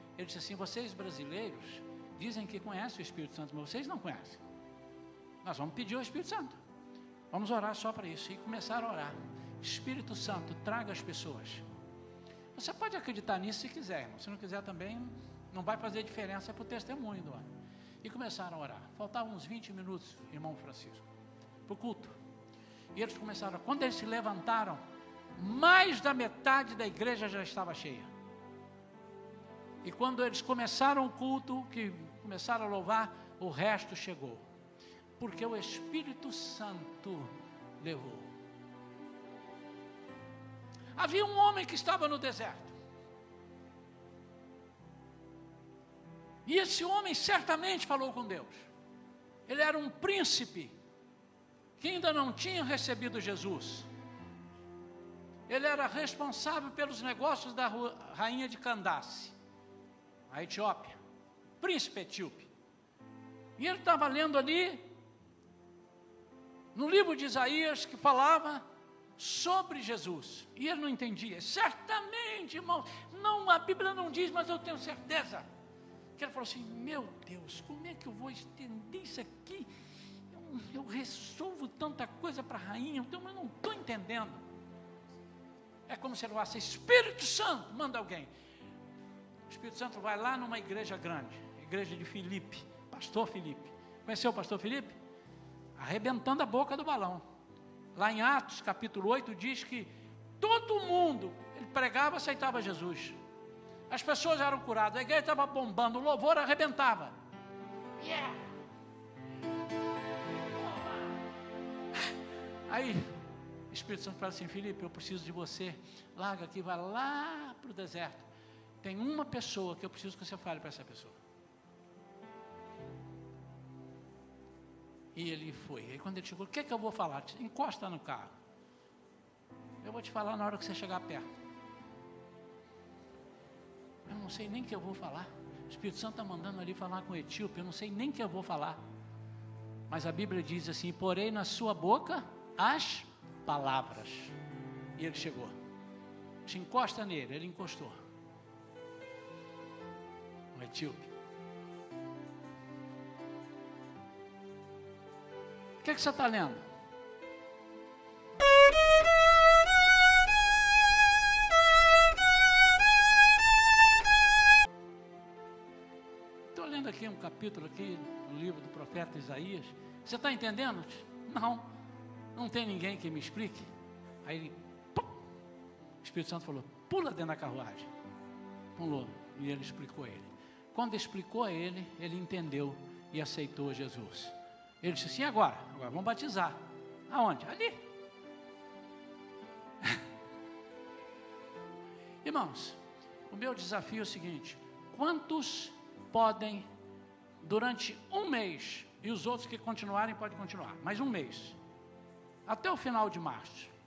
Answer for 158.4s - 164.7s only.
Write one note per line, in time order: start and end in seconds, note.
158.40 158.71 C#5
158.72 159.03 D#5
159.04 159.66 E5
159.66 160.26 F#5
160.26 161.50 G#5
161.50 162.12 E5
162.17 162.78 F#5
162.78 163.38 G#5
163.38 164.01 A5
164.04 164.65 G#5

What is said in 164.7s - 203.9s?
Estou lendo aqui um capítulo aqui no livro do profeta Isaías. Você está entendendo? Não, não tem ninguém que me explique. Aí ele, pum, o Espírito Santo falou: pula dentro da carruagem. Pulou e ele explicou a ele. Quando explicou a ele, ele entendeu e aceitou Jesus. Ele disse assim: agora, agora vamos batizar. Aonde? Ali. Irmãos, o meu desafio é o seguinte: quantos podem, durante um mês, e os outros que continuarem, podem continuar. Mais um mês. Até o final de março.